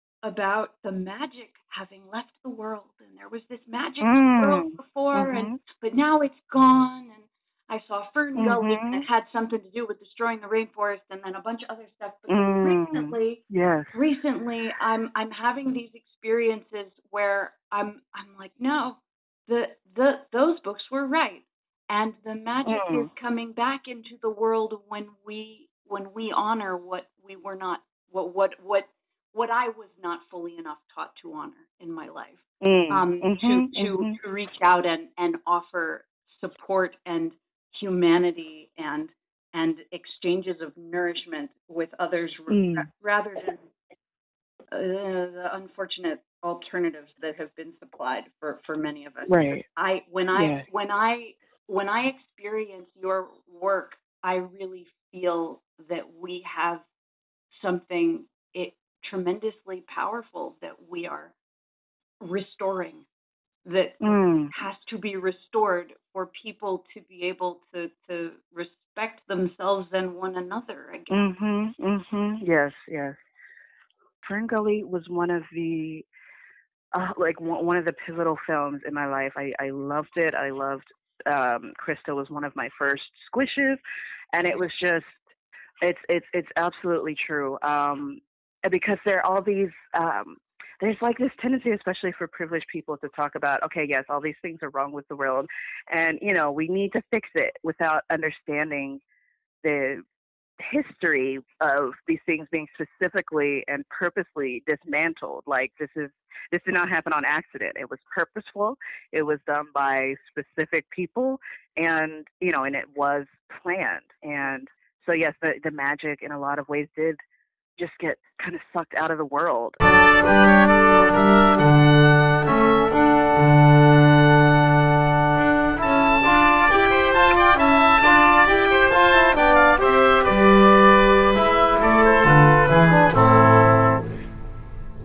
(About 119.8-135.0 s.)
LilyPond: <<
  \new Staff \with { instrumentName = "oboe" } { \time 4/4 \tempo 4 = 135 d''4 b'8 cis''8 d''4 e''4 | fis''2 e''4 fis''4~ | fis''1~ | fis''4. a''2 g''8~ |
g''8 a''8 g''8 a''2 g''8~ | g''8 a''4 g''8 f''8 e''4 d''8~ | d''2 e''4 d''8 c''8 | b'2 a'2 | }
  \new Staff \with { instrumentName = "oboe" } { \time 4/4 a'4 g'4 a'4 ais'4 | a'1~ | a'1~ | a'2~ a'8 d''4. |
c''4 d''8 e''4 d''4. | c''4. d''4 c''4 b'8~ | b'2. a'4~ | a'4 gis'4 e'2 | }
  \new Staff \with { instrumentName = "trombone" } { \time 4/4 d'1~ | d'2 cis'4 d'4~ | d'1~ | d'4. e'4 f'4 g'8~ |
g'8 f'4 e'4 f'4 g'8~ | g'8 f'8 e'8 d'4 g'4.~ | g'2 e'2 | f'4 e'8 d'8 c'2 | }
  \new Staff \with { instrumentName = "double bass" } { \time 4/4 fis4 g4. fis8 g4 | d2 a4 d'4 | d1~ | d8 d'4 cis'4 d'4 e'8~ |
e'8 f'4 cis'4 d'4 e'8~ | e'8 f'4 b4 c'4 g8~ | g2 gis4 a4 | d4 e4 a,2 | }
>>